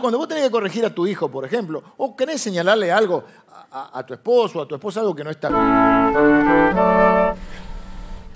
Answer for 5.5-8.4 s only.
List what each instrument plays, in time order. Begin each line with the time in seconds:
5.50 bassoon A2, clarinet C#4, oboe E4, flute A4
6.12 bassoon D3, clarinet D4, oboe F#4
6.44 bassoon E3, oboe G4
6.70 bassoon F#3, clarinet A3, oboe A4, flute D5